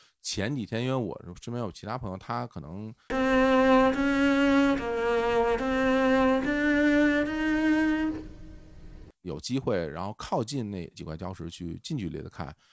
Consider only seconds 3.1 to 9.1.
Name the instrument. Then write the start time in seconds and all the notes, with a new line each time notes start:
cello
3.10 C4
3.94 C#4
4.78 A#3
5.58 C4
6.44 D4
7.26 D#4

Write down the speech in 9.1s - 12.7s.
有机会，然后靠近那几块礁石去近距离的看，